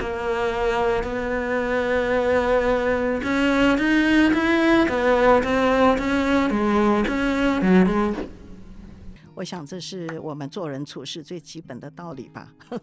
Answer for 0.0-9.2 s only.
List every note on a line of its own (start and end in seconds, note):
0.00 1.03 A#3
1.03 3.21 B3
3.23 3.78 C#4
3.78 4.32 D#4
4.33 4.88 E4
4.88 5.43 B3
5.43 5.98 C4
5.98 6.50 C#4
6.50 7.04 G#3
7.07 7.61 C#4
7.61 7.86 F#3
7.86 8.13 G#3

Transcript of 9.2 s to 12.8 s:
我想这是我们做人处事最基本的道理吧。